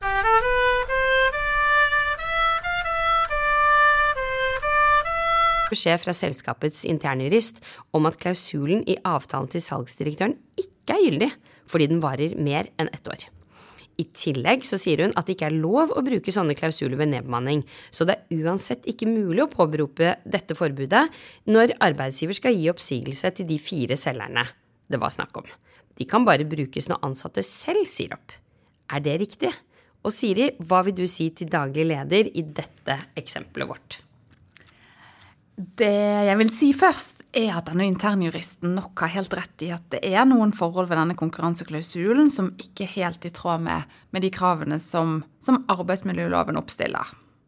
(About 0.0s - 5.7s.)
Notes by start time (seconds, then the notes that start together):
0.02 G4
0.23 A4
0.41 B4
0.88 C5
1.32 D5
2.17 E5
2.63 F5
2.84 E5
3.29 D5
4.15 C5
4.61 D5
5.04 E5